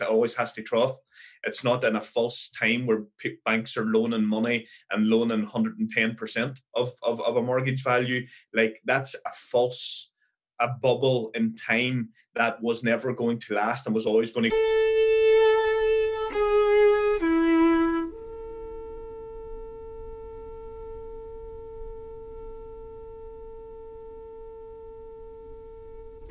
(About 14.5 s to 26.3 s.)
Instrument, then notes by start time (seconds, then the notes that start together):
violin
14.50 A4
16.33 G#4
17.20 E4
18.10 A4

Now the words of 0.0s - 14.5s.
always has to trough. It's not in a false time where banks are loaning money and loaning 110% of, of, of a mortgage value. Like that's a false, a bubble in time that was never going to last and was always going to